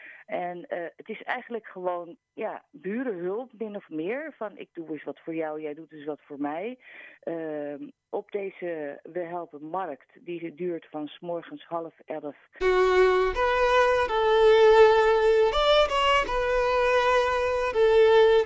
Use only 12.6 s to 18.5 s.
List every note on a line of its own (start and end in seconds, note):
12.60 13.34 F#4
13.34 14.07 B4
14.07 15.51 A4
15.51 15.88 D5
15.88 16.25 C#5
16.27 17.73 B4
17.73 18.45 A4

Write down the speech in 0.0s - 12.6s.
En het is eigenlijk gewoon ja, burenhulp, min of meer. Van ik doe eens wat voor jou, jij doet eens wat voor mij. Uh, op deze We Helpen Markt, die duurt van s morgens half elf